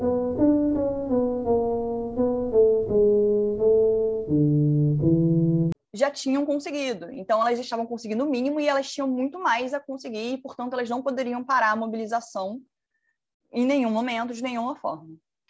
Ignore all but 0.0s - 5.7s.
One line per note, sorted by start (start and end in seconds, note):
0.00 0.36 B3
0.38 0.74 D4
0.74 1.09 C#4
1.09 1.44 B3
1.44 2.16 A#3
2.16 2.51 B3
2.51 2.87 A3
2.88 3.58 G#3
3.58 4.28 A3
4.28 4.99 D3
5.02 5.72 E3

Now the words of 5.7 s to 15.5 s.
já tinham conseguido. Então elas estavam conseguindo o mínimo e elas tinham muito mais a conseguir e, portanto, elas não poderiam parar a mobilização em nenhum momento, de nenhuma forma.